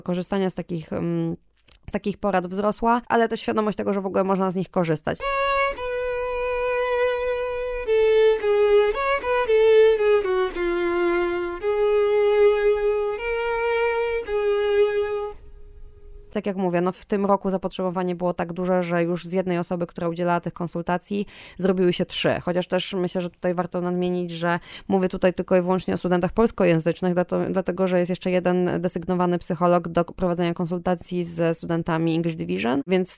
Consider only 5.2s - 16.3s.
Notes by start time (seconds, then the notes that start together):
5.20 C#5
5.76 B4
7.85 A4
8.41 G#4
8.94 C#5
9.22 B4
9.46 A4
9.98 G#4
10.24 F#4
10.55 F4
11.60 G#4
13.17 A#4
14.26 G#4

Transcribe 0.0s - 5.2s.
korzystania z takich. Um, z takich porad wzrosła, ale też świadomość tego, że w ogóle można z nich korzystać.